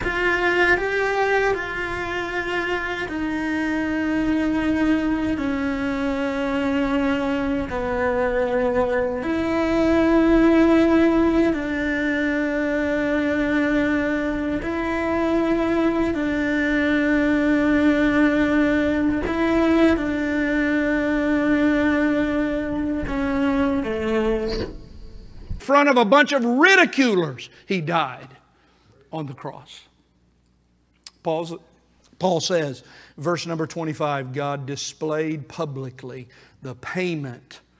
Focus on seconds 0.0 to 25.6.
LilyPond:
\new Staff \with { instrumentName = "cello" } { \time 4/4 \tempo 4 = 78 f'4 g'4 f'2 | dis'2. cis'4~ | cis'2 b2 | e'2. d'4~ |
d'2. e'4~ | e'4 d'2.~ | d'4 e'4 d'2~ | d'2 cis'4 a4 | }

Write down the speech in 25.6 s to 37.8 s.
front of a bunch of ridiculers, he died on the cross. Paul's, Paul says, verse number 25 God displayed publicly the payment